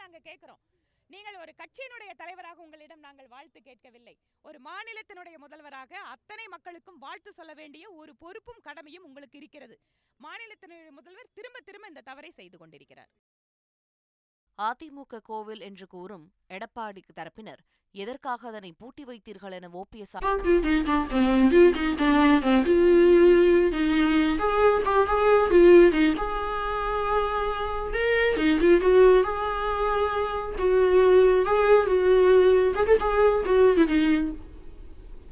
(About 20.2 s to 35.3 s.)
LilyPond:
\new Staff \with { instrumentName = "viola" } { \time 4/4 \tempo 4 = 136 g'8 f'8 dis'8 d'8 c'4 f'8 dis'8 | d'4 c'8 f'2~ f'8 | dis'4. gis'4 g'8 gis'4 | f'4 dis'8 gis'2~ gis'8~ |
gis'4. ais'4 dis'8 f'8 fis'8~ | fis'8 gis'2. fis'8~ | fis'4. gis'4 fis'4.~ | fis'8 gis'16 a'16 gis'4 fis'8. e'16 dis'4 | }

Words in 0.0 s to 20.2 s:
நாங்கள் கேட்குறோம். நீங்கள் ஒரு கட்சியினுடைய தலைவராக உங்களிடம் நாங்கள் வாழ்த்து கேட்கவில்லை. ஒரு மாநிலத்தினுடைய முதல்வராக அத்தனை மக்களுக்கும் வாழ்த்து சொல்ல வேண்டிய ஒரு பொறுப்பும் கடமையும் உங்களுக்கு இருக்கிறது. மாநிலத்தினுடைய முதல்வர் திரும்ப திரும்ப இந்த தவறை செய்து கொண்டிருக்கிறார். அதிமுக கோவில் என்று கூறும் எடப்பாடி தரப்பினர் எதற்காக அதனை பூட்டி வைத்தீர்கள் என ஓபிஎஸ்